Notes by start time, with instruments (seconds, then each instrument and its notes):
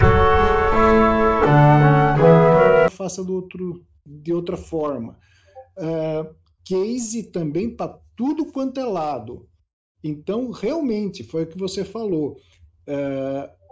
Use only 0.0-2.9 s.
0.00 double bass F#3, trombone F#4, clarinet A4, flute C#5
0.38 double bass G#3
0.69 double bass A3, trombone E4
1.44 double bass D3, trombone D4, flute F#5
1.81 trombone C#4
2.14 double bass E3, clarinet G#4, flute E5
2.21 trombone B3
2.53 double bass F#3, clarinet A#4